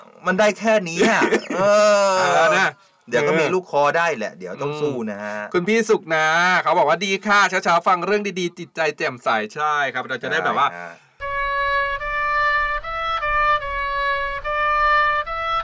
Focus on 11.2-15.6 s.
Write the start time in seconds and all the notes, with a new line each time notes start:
11.20 C#5
11.99 D5
12.83 E5
13.20 D5
13.60 C#5
14.44 D5
15.25 E5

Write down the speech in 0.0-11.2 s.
มันได้แค่นี้อะเออเอานะเดี๋ยวก็เออมีลูกคอได้แหละ เดี๋ยวต้องอืมสู้นะฮะคุณพี่สุกนะเขาบอกว่าดีค่ะเช้าๆฟังเรื่องดีๆจิตใจแจ่มใสใช่ครับ เราจะได้แบบว่าใช่ฮะ